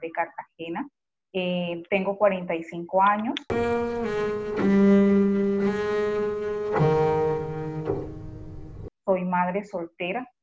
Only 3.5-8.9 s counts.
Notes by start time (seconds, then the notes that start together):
3.50 A#3
4.04 G#3
4.60 G3
5.65 G#3
6.78 D#3